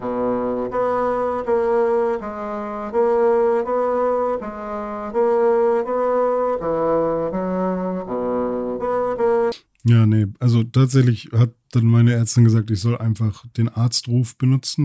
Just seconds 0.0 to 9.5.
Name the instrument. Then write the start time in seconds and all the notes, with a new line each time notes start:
bassoon
0.00 B2
0.71 B3
1.45 A#3
2.20 G#3
2.92 A#3
3.64 B3
4.40 G#3
5.13 A#3
5.84 B3
6.60 E3
7.31 F#3
8.06 B2
8.79 B3
9.17 A#3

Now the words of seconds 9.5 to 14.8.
Ja, nee, also tatsächlich hat dann meine Ärztin gesagt, ich soll einfach den Arztruf benutzen.